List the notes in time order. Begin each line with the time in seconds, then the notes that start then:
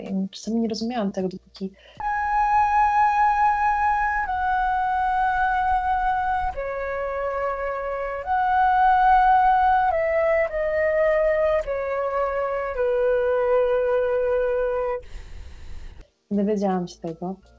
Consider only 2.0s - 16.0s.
2.00 G#5
4.25 F#5
6.54 C#5
8.24 F#5
9.91 E5
10.49 D#5
11.65 C#5
12.75 B4